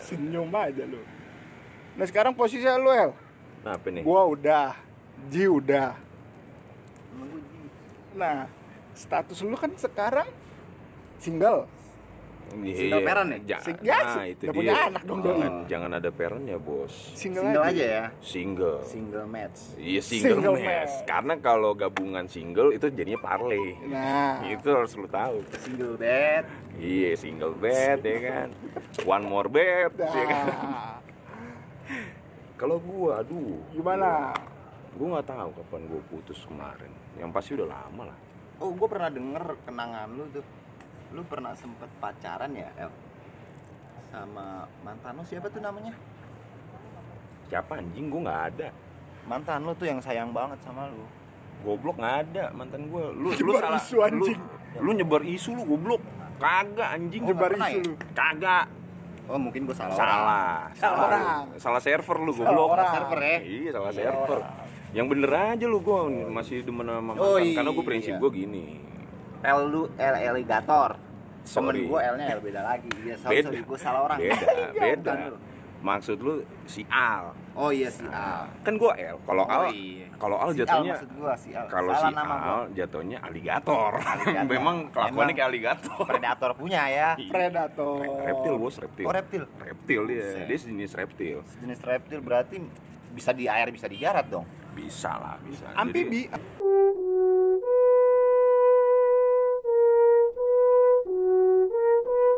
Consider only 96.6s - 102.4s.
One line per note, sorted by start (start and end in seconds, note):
96.60 96.94 G4
96.95 97.61 F#4
97.61 99.64 B4
99.64 100.32 A#4
100.36 101.04 B4
101.05 101.70 F#4
101.70 102.04 A#4
102.05 102.38 B4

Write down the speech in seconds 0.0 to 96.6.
Senyum aja lu. Nah sekarang posisi lu El? Nah apa nih? Gua udah Ji udah. Nah status lu kan sekarang single Iya, Single parent ya? Ja- Sing- ya, nah, sih. itu Udah dia. punya anak dong, doi. jangan, jangan ada parent ya bos single, Single aja ya. single Single match. Iya single, Single match. match. Karena kalau gabungan single itu jadinya parlay. nah Itu harus lu tahu. Single bed. Iya single bet ya kan. One more bet ya kan. nah Kalau gua aduh. gimana Gua nggak tahu kapan gua putus kemarin. Yang pasti udah lama lah. Oh, gue pernah denger kenangan lu tuh. Lu pernah sempet pacaran ya, El? Sama mantan lu siapa tuh namanya? Siapa anjing gua nggak ada. Mantan lu tuh yang sayang banget sama lu. Goblok nggak ada mantan gua. Lu lu Nyebar salah. isu, anjing. Lu, lu nyebar isu lu goblok. Kagak anjing. nyebar pernah isu ya? lu Kagak. Oh, mungkin gue salah. orang. Salah. Salah orang. Salah server lu Salah goblok. orang. Server ya? Iya salah Salah server. orang. Yang bener aja lu gue masih demen sama mantan. Oh, Karena gue iya. prinsip gue gini. L lu L alligator. Temen Sorry. gue L-nya L beda lagi. Iya, sorry, sorry, gue salah orang. Beda, beda. Bukan lu. Maksud lu si Al. Oh iya si Al. Kan gue L. Kalau Oh, Al, iya. kalau Al Si jatuhnya si Al. kalau si nama gua. Al jatuhnya aligator. Alligator. Memang kelakuannya kayak aligator. Predator punya ya. predator Reptil bos, reptil. Oh reptil. Reptil dia. Buset. Dia sejenis reptil. Jenis reptil berarti bisa di air bisa digarat dong. Bisa lah, bisa. amfibi